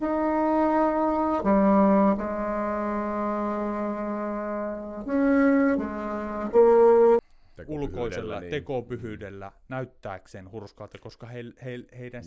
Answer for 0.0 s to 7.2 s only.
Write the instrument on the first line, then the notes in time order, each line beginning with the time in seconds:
bassoon
0.00 D#4
1.43 G3
2.17 G#3
5.05 C#4
5.77 G#3
6.52 A#3